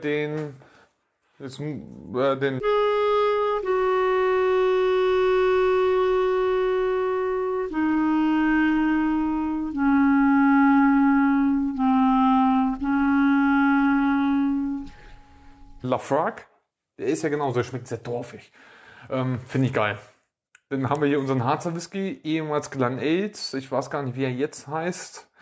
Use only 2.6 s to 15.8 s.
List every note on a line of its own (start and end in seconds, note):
2.60 3.62 G#4
3.62 7.69 F#4
7.70 9.72 D#4
9.72 11.74 C#4
11.74 12.76 C4
12.80 14.83 C#4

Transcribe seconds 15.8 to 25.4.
Lafroig. Der ist ja genauso, der schmeckt sehr dorfig. Ähm, Finde ich geil. Dann haben wir hier unseren Harzer Whisky, ehemals Glen Aids. Ich weiß gar nicht, wie er jetzt heißt.